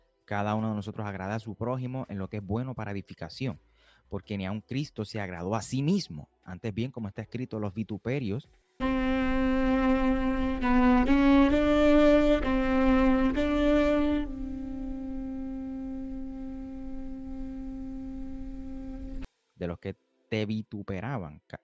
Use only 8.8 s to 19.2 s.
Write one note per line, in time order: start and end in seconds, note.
8.80 10.61 C4
10.61 11.06 B3
11.06 11.50 C#4
11.50 12.41 D4
12.43 13.34 C4
13.35 14.24 D4
14.24 19.24 C4